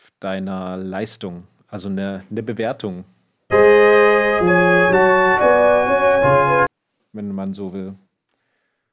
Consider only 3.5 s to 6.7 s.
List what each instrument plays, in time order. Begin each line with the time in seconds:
3.50 tuba G#3, trombone G#4, horn C5, trumpet D#5
4.40 tuba F3, horn C#5, trumpet G#5
4.90 tuba F#3, trombone F#4, trumpet A5
5.38 tuba B3, horn D5, trumpet G#5
5.87 tuba C#4, horn C#5
6.22 tuba C#3, trombone F4
6.47 horn B4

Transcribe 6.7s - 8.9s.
wenn man so will.